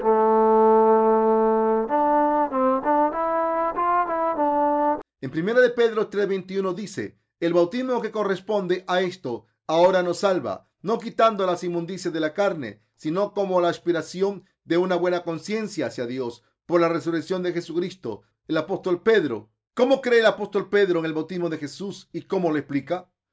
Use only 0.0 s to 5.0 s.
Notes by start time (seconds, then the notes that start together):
0.00 A3
1.88 D4
2.50 C4
2.84 D4
3.12 E4
3.75 F4
4.06 E4
4.35 D4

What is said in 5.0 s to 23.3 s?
En 1 de Pedro 3:21 dice, el bautismo que corresponde a esto ahora nos salva, no quitando las inmundicias de la carne, sino como la aspiración de una buena conciencia hacia Dios por la resurrección de Jesucristo. El apóstol Pedro. ¿Cómo cree el apóstol Pedro en el bautismo de Jesús y cómo lo explica?